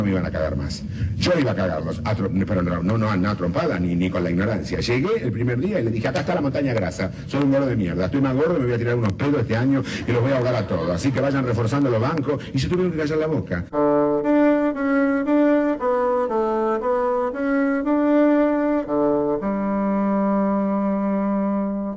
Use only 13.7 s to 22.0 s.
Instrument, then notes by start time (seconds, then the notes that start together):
bassoon
13.72 D3
14.23 D4
14.73 C#4
15.25 D4
15.79 B3
16.28 A3
16.80 B3
17.32 C#4
17.84 D4
18.86 D3
19.40 G3